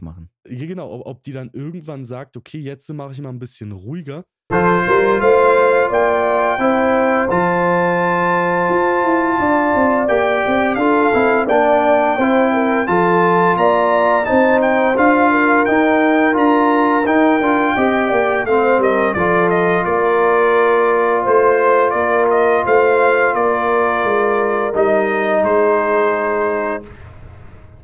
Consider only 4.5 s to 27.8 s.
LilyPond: <<
  \new Staff \with { instrumentName = "trumpet" } { \time 4/4 \tempo 4 = 86 c''4 f''4 g''2 | a''1 | g''4 f''4 g''2 | a''4 ais''4 a''8 g''8 f''4 |
g''4 ais''4 g''2 | f''8 dis''8 d''8 dis''8 d''2 | c''4 d''8 dis''8 f''4 d''4~ | d''4 dis''4 c''2 | }
  \new Staff \with { instrumentName = "horn" } { \time 4/4 a'8 ais'8 c''4 d''4 c''4~ | c''2. d''4~ | d''4 a'4 d''4 c''8 ais'8 | a'4 d''4 c''4. ais'8~ |
ais'2. dis''8 d''8 | c''8 ais'8 a'4 ais'2 | c''4 ais'4 c''4 ais'4~ | ais'2 gis'2 | }
  \new Staff \with { instrumentName = "trombone" } { \time 4/4 f'2. e'4 | f'1 | g'4 f'8 e'8 d'4 e'4 | f'2 dis'4 f'4 |
dis'4 f'4 dis'8 f'8 g'4 | c'4 f'2.~ | f'1~ | f'4 dis'2. | }
  \new Staff \with { instrumentName = "tuba" } { \time 4/4 f8 g8 a4 ais4 c'4 | f2 f'8 e'8 d'8 c'8 | ais8 c'8 d'8 c'8 ais4 c'4 | f4 ais4 c'4 d'4 |
dis'4 d'4 dis'8 d'8 c'8 ais8 | a8 g8 f4 ais2 | a4 ais4 a4 ais4 | gis4 g4 gis2 | }
>>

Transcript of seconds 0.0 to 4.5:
machen. Ja, genau, ob, ob die dann irgendwann sagt, okay, jetzt mache ich mal ein bisschen ruhiger,